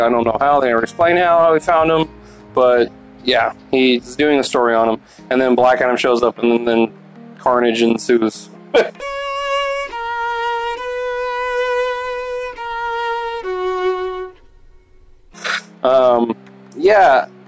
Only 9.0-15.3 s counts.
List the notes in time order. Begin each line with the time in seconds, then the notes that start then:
9.00 C#5
9.91 A#4
10.76 B4
12.56 A#4
13.43 F#4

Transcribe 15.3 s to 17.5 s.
um, yeah,